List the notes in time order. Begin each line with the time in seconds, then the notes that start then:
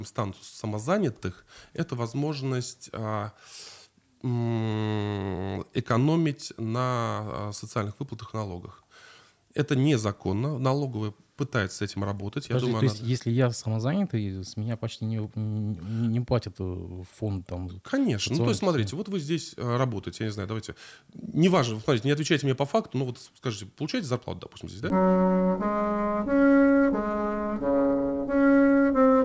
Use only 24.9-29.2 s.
24.90 F#3
25.59 G#3
26.25 C#4
26.91 G#3
27.59 C#3
28.26 C#4
28.93 C4